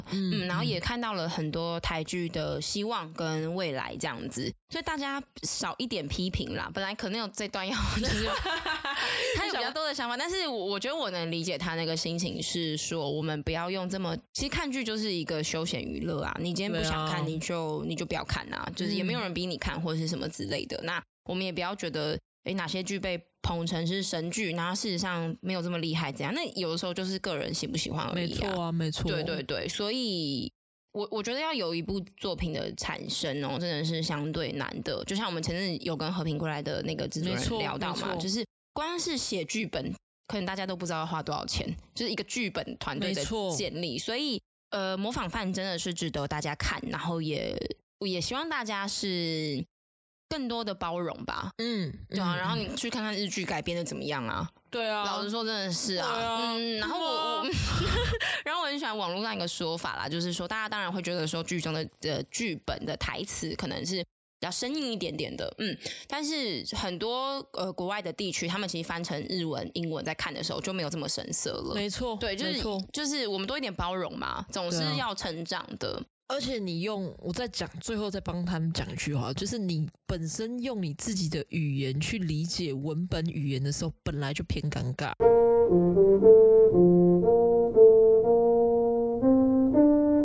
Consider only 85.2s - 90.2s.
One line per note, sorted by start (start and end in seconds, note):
85.20 85.69 A#3
85.69 85.94 F3
85.94 86.20 G3
86.22 86.72 A3
86.72 87.22 F3
87.22 87.72 A#3
87.74 88.23 A3
88.23 89.21 A#3
89.21 89.71 C4
89.73 90.24 D4